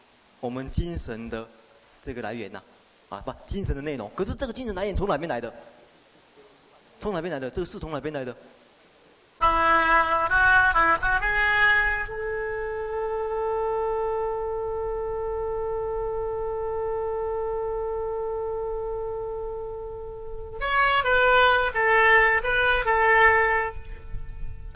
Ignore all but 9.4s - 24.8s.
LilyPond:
\new Staff \with { instrumentName = "oboe" } { \time 4/4 \tempo 4 = 134 e'2 fis'4 e'8 fis'8 | gis'2 a'2~ | a'1~ | a'1~ |
a'1~ | a'1~ | a'4 cis''4 b'4. a'8~ | a'4 b'4 a'2 | }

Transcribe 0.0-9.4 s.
我们精神的这个来源呐，啊，不，精神的内容。可是这个精神来源从哪边来的？从哪边来的？这个是从哪边来的？